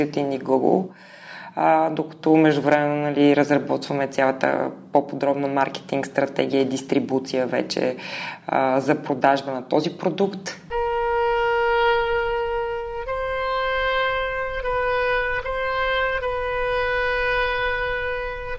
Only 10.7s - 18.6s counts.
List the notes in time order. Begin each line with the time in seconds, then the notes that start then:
10.70 A#4
13.06 C5
14.63 B4
15.44 C5
16.21 B4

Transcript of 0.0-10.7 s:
от Indiegogo а, докато междувременно нали, разработваме цялата по-подробна маркетинг стратегия и дистрибуция вече а, за продажба на този продукт